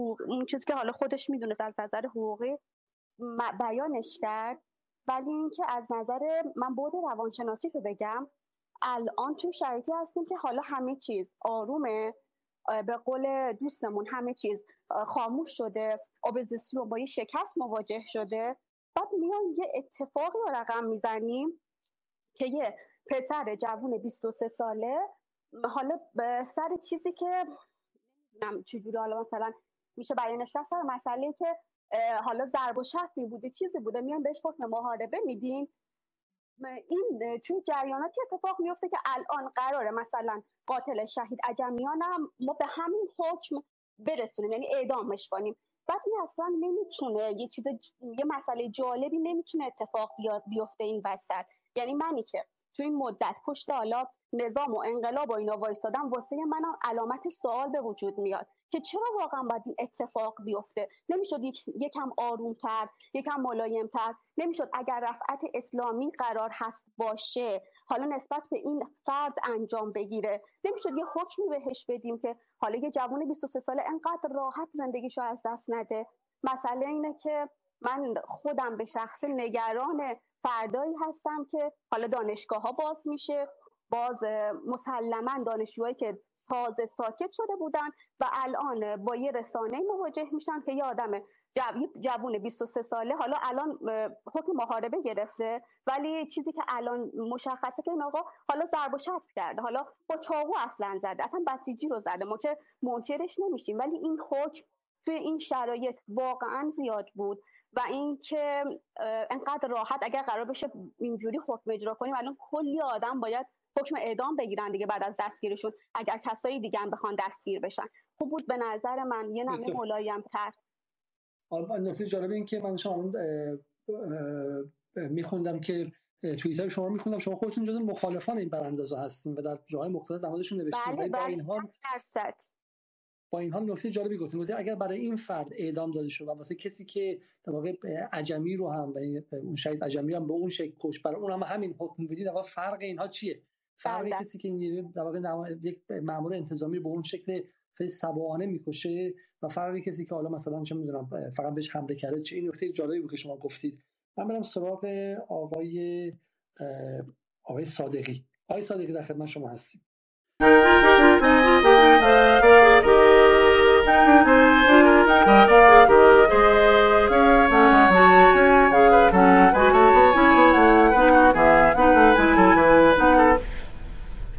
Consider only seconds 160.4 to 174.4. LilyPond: <<
  \new Staff \with { instrumentName = "flute" } { \time 4/4 \tempo 4 = 148 g''2 gis''4 g''4 | f''2 dis''2~ | dis''8 g''4 gis''2 g''8~ | g''8 f''4 dis''2~ dis''8~ |
dis''8 f''4 fis''4 a''4 gis''8~ | gis''8 f''4 fis''4 gis''8 a''4 | gis''4 fis''2 e''4 | fis''4 gis''2 fis''4 | }
  \new Staff \with { instrumentName = "oboe" } { \time 4/4 ais'2 dis''2~ | dis''4 d''4 ais'2~ | ais'4. c''4. ais'4 | dis''8 d''4 ais'4 c''4.~ |
c''8 cis''2.~ cis''8~ | cis''4 b'8 a'4 b'8 cis''4~ | cis''2 b'8 fis'8 gis'4 | b'4. a'8 b'4. a'8 | }
  \new Staff \with { instrumentName = "clarinet" } { \time 4/4 dis'8 f'8 g'8 f'8 dis'8 f'8 g'8 dis'8 | c''4 ais'8 gis'8 g'2~ | g'8 dis'2 f'4 dis'8 | ais'4 gis'8 g'4 gis'4.~ |
gis'4. cis'4 fis'4.~ | fis'8 gis'4 cis'4 fis'4. | e'2 dis'4 b4 | dis'4 e'2 dis'4 | }
  \new Staff \with { instrumentName = "bassoon" } { \time 4/4 dis4 dis'8 d'8 c'4 ais4 | a4 ais4 dis2~ | dis8 dis'8 d'8 c'4 d'4 dis'8 | g8 ais4 dis4 gis4.~ |
gis8 cis'4 a8 gis8 fis4 cis'8~ | cis'8 cis4 fis4 gis8 a8 b8 | cis'8 b8 a4 b4 e4 | b8 a8 gis8 fis8 e4 b4 | }
>>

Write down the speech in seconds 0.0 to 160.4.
اون چیزی که حالا خودش می‌دونست از نظر حقوقی بیانش کرد. ولی اینکه از نظر من بود روانشناسی رو بگم الان تو شرایطی هستیم که حالا همه چیز آرومه به قول دوستمون همه چیز خاموش شده اپوزیسیون با یه شکست مواجه شده. بعد میان یه اتفاقی رو رقم می‌زنیم که یه پسر جوون 23 ساله حالا سر چیزی که نمی‌دونم چجوری حالا مثلا میشه بیانش کرد سر مسئله که حالا ضرب و شتمی بوده چیزی بوده میان بهش حکم محاربه میدیم. این چون جریاناتی اتفاق میفته که الان قراره مثلا قاتل شهید عجمیان هم ما به همین حکم برسونیم یعنی اعدامش کنیم. بعد این اصلا نمی‌تونه یه چیز یه مسئله جالبی نمی‌تونه اتفاق بیفته این وسط. یعنی منی که تو این مدت پشت حالا نظام و انقلاب و اینا وایستادم واسه منم علامت سوال به وجود میاد که چرا واقعا باید این اتفاق بیفته؟ نمی‌شد یک یکم آرومتر یکم ملایمتر؟ نمی‌شد اگر رفعت اسلامی قرار هست باشه حالا نسبت به این فرد انجام بگیره؟ نمی‌شد یه حکمی بهش بدیم که حالا یه جوون 23 ساله انقدر راحت زندگیشو از دست نده؟ مسئله اینه که من خودم به شخص نگران فردایی هستم که حالا دانشگاه ها باز میشه. باز مسلما دانشجوهایی که تازه ساکت شده بودن و الان با یه رسانه مواجه میشن که یه آدم جوون 23 ساله حالا الان حکم محاربه گرفته. ولی چیزی که الان مشخصه که این آقا حالا ضرب و شتم کرده. حالا با چاقو اصلا زده. اصلا بسیجی رو زده. ما که منکرش نمیشیم. ولی این حکم توی این شرایط واقعا زیاد بود. و اینکه انقدر راحت اگر قرار بشه اینجوری حکم اجرا کنیم الان کلی آدم باید حکم اعدام بگیرن دیگه بعد از دستگیرشون اگر کسایی دیگه هم بخوان دستگیر بشن. خوب بود به نظر من یه نمه ملایم تر نکته جالب این که من شما میخوندم که توییتر شما میخوندم. شما خودتون جز مخالفان این براندازا هستین و در جاهای مختلف در موردشون نوشتین. بله بله درصد. با این حال نکته جالبی گفتیم. گفتیم اگر برای این فرد اعدام داده شد و واسه کسی که در واقع عجمی رو هم و اون شهید عجمی هم به اون شکل کش برای اون هم همین حکم بدید در فرق اینها چیه؟ فرق بله. کسی که در واقع یک مامور انتظامی به اون شکل خیلی سبانه می‌کشه و فرق کسی که حالا مثلا چه می‌دونم فقط بهش حمله کرده چه این نکته جالبی بود که شما گفتید. من برم سراغ آقای آقای صادقی. آقای صادقی در خدمت شما هستیم.